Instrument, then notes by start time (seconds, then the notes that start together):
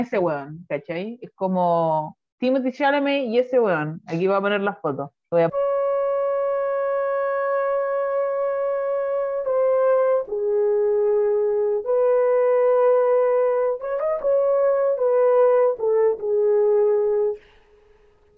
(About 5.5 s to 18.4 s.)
horn
5.50 C#5
9.45 C5
10.27 G#4
11.84 B4
13.80 C#5
13.99 D#5
14.21 C#5
14.97 B4
15.78 A4
16.19 G#4